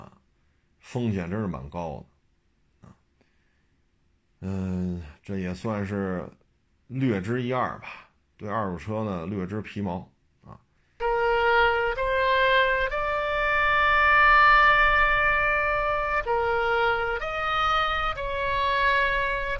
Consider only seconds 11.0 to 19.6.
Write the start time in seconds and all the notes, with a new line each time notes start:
11.00 A#4
11.96 C5
12.90 D5
16.26 A#4
17.20 D#5
18.16 C#5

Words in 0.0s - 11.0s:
风险真是蛮高的，啊，嗯，这也算是略知一二吧。对二手车呢，略知皮毛，啊，